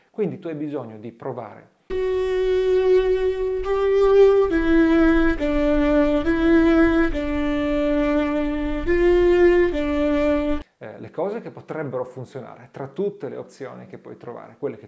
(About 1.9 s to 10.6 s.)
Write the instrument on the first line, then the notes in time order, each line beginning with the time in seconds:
viola
1.90 F#4
3.64 G4
4.50 E4
5.39 D4
6.24 E4
7.12 D4
8.86 F4
9.72 D4